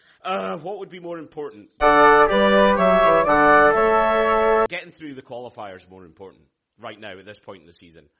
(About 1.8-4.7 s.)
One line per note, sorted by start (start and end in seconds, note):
1.80 2.29 D3
1.80 2.27 A4
1.80 2.28 D5
1.80 2.27 F#5
2.27 2.77 G3
2.27 3.24 G4
2.27 2.76 B4
2.27 2.76 D5
2.76 3.02 F#3
2.76 3.24 C#5
2.76 3.26 E5
3.03 3.25 E3
3.24 3.73 D3
3.24 4.66 A4
3.24 3.72 D5
3.24 3.72 F#5
3.72 4.66 A3
3.72 4.66 C#5
3.72 4.66 E5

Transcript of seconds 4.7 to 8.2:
Getting through the qualifiers more important right now at this point in the season.